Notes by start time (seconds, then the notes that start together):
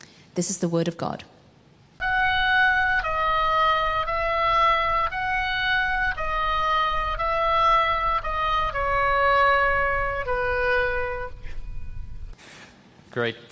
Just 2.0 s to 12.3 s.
2.00 F#5
3.03 D#5
4.06 E5
5.11 F#5
6.16 D#5
7.18 E5
8.23 D#5
8.73 C#5
10.26 B4